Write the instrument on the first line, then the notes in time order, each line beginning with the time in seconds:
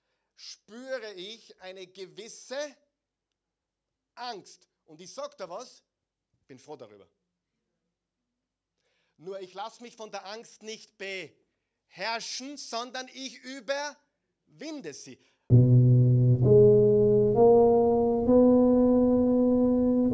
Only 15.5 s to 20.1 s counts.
tuba
15.50 B2
16.44 G#3
17.34 A#3
18.26 B3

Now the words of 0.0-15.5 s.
spüre ich eine gewisse Angst. Und ich sage da was, bin froh darüber. Nur ich lasse mich von der Angst nicht beherrschen, sondern ich überwinde sie.